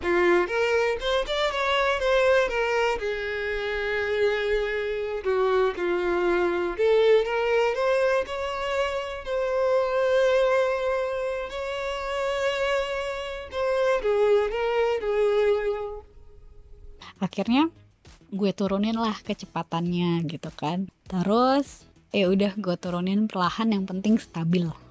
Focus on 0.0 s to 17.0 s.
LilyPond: \new Staff \with { instrumentName = "violin" } { \time 4/4 \tempo 4 = 120 f'4 ais'4 c''8 d''8 cis''4 | c''4 ais'4 gis'2~ | gis'2~ gis'8 fis'4 f'8~ | f'4. a'4 ais'4 c''8~ |
c''8 cis''2 c''4.~ | c''2. cis''4~ | cis''2. c''4 | gis'4 ais'4 gis'2 | }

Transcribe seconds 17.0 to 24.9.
Akhirnya gue turunin lah kecepatannya gitu kan. Terus eh udah gue turunin perlahan yang penting stabil